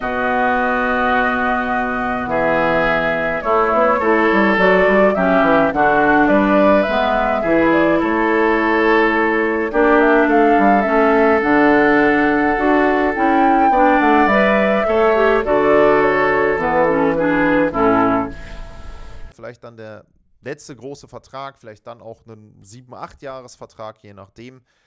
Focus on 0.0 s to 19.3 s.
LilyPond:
<<
  \new Staff \with { instrumentName = "flute" } { \time 4/4 \tempo 4 = 105 dis''1 | e''2 cis''2 | d''4 e''4 fis''4 d''4 | e''4. d''8 cis''2~ |
cis''4 d''8 e''8 f''4 e''4 | fis''2. g''4~ | g''8 fis''8 e''2 d''4 | cis''4 b'8 a'8 b'4 a'4 | }
  \new Staff \with { instrumentName = "oboe" } { \time 4/4 fis'1 | gis'2 e'4 a'4~ | a'4 g'4 fis'4 b'4~ | b'4 gis'4 a'2~ |
a'4 g'4 a'2~ | a'1 | d''2 cis''4 a'4~ | a'2 gis'4 e'4 | }
  \new Staff \with { instrumentName = "clarinet" } { \time 4/4 b1~ | b2 a4 e'4 | fis'4 cis'4 d'2 | b4 e'2.~ |
e'4 d'2 cis'4 | d'2 fis'4 e'4 | d'4 b'4 a'8 g'8 fis'4~ | fis'4 b8 cis'8 d'4 cis'4 | }
  \new Staff \with { instrumentName = "bassoon" } { \time 4/4 b,1 | e2 a8 b8 a8 g8 | fis8 g8 fis8 e8 d4 g4 | gis4 e4 a2~ |
a4 ais4 a8 g8 a4 | d2 d'4 cis'4 | b8 a8 g4 a4 d4~ | d4 e2 a,4 | }
>>